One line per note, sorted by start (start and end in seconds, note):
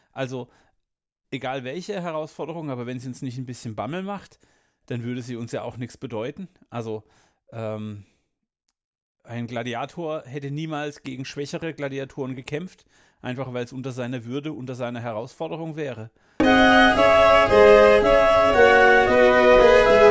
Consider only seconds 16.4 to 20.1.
16.40 16.93 C4
16.40 18.54 G#4
16.40 16.95 D#5
16.40 16.95 F#5
16.95 17.48 C#4
16.95 17.48 C#5
16.95 17.48 E5
17.48 18.01 G#3
17.48 18.01 C5
17.48 18.00 D#5
18.01 18.53 C#4
18.01 19.10 C#5
18.01 18.53 E5
18.53 19.07 A#3
18.53 19.59 F#4
18.53 19.05 F#5
19.05 19.59 B3
19.05 20.11 B4
19.05 19.84 D#5
19.59 19.85 A#3
19.59 20.11 G#4
19.84 20.11 G#3
19.84 20.11 E5